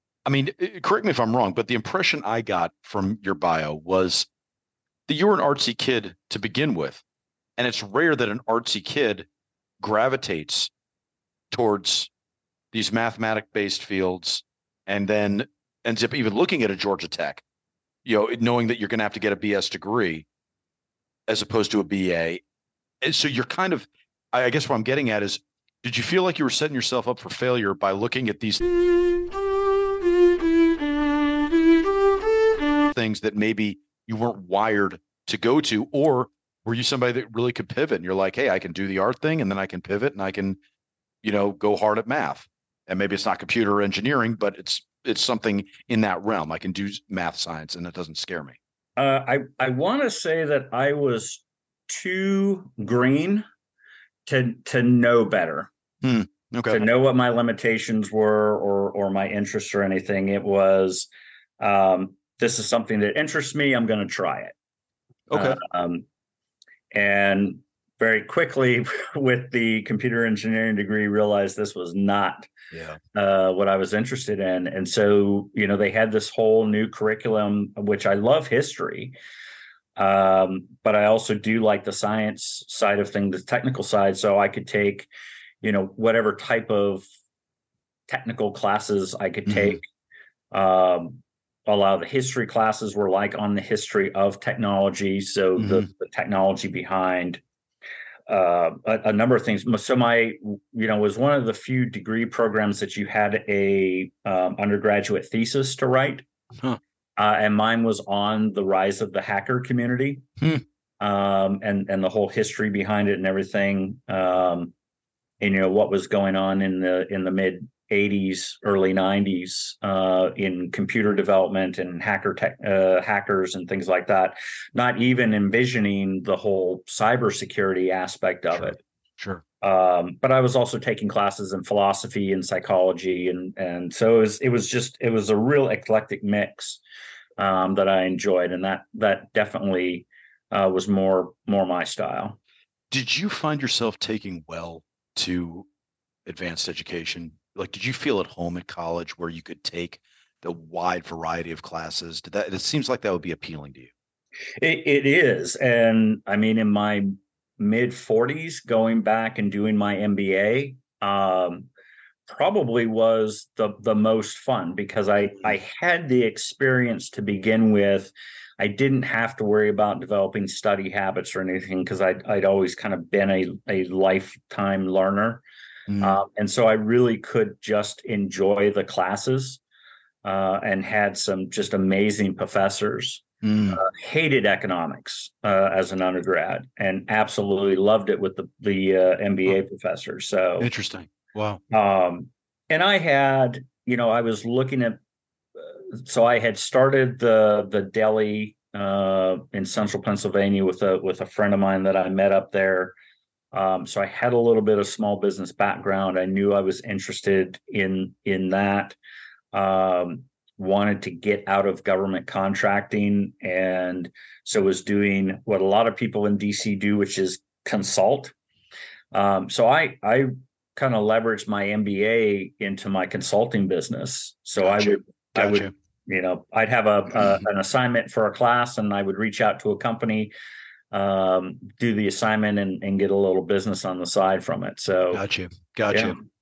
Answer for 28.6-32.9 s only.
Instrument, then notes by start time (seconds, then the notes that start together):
viola
28.60 F4
29.32 G4
30.01 F4
30.41 E4
30.79 D4
31.50 E4
31.83 G4
32.21 A4
32.59 D4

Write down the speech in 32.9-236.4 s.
things that maybe you weren't wired to go to? Or were you somebody that really could pivot and you're like hey i can do the art thing and then i can pivot and i can you know go hard at math. And maybe it's not computer engineering but it's it's something in that realm. I can do math science and it doesn't scare me. Uh, i i want to say that i was too green to to know better hmm. okay. to know what my limitations were or or my interests or anything it was um this is something that interests me. I'm going to try it. Okay. Um, and very quickly, with the computer engineering degree, realized this was not yeah. uh, what I was interested in. And so, you know, they had this whole new curriculum, which I love history. Um, but I also do like the science side of things, the technical side. So I could take, you know, whatever type of technical classes I could mm-hmm. take. Um, a lot of the history classes were like on the history of technology so mm-hmm. the, the, technology behind uh, a, a, number of things so my you know was one of the few degree programs that you had a um, undergraduate thesis to write huh. Uh, and mine was on the rise of the hacker community hmm. um, and and the whole history behind it and everything um, and you know what was going on in the in the mid 80s, early 90s uh, in computer development and hacker tech, uh, hackers and things like that. Not even envisioning the whole cybersecurity aspect of sure. it. Sure. Um, but I was also taking classes in philosophy and psychology, and and so it was it was just it was a real eclectic mix um, that I enjoyed, and that that definitely uh, was more more my style. Did you find yourself taking well to advanced education? Like did you feel at home at college where you could take the wide variety of classes? Did that it seems like that would be appealing to you. It, it is and i mean in my mid 40s going back and doing my mba um, probably was the the most fun because i i had the experience to begin with I didn't have to worry about developing study habits or anything because I'd, I'd always kind of been a, a lifetime learner. Mm. Um, and so I really could just enjoy the classes uh, and had some just amazing professors. Mm. Uh, hated economics uh, as an undergrad and absolutely loved it with the the uh, MBA oh. professors. So interesting. Wow. Um, and I had, you know, I was looking at. Uh, so I had started the the deli uh, in central Pennsylvania with a with a friend of mine that I met up there um, so I had a little bit of small business background. I knew I was interested in in that. Um, wanted to get out of government contracting, and so was doing what a lot of people in DC do, which is consult. Um, so I I kind of leveraged my MBA into my consulting business. So gotcha. I would gotcha. I would you know, I'd have a, a an assignment for a class, and I would reach out to a company, um, do the assignment, and, and get a little business on the side from it. So, gotcha, gotcha. Yeah.